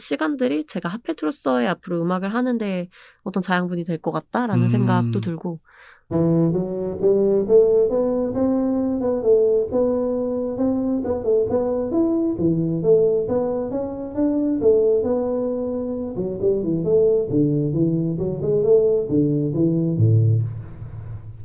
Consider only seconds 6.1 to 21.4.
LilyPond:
\new Staff \with { instrumentName = "tuba" } { \time 4/4 \tempo 4 = 134 e4 fis4 g4 a4 | b4 c'4. b8 a4 | b2 c'4 b8 a8 | b4 e'4 e4 a4 |
b4 cis'4 d'4 a4 | b2~ b8 fis8 g8 e8 | a4 d4 e4 fis8 gis8 | a4 d4 e4 a,4 | }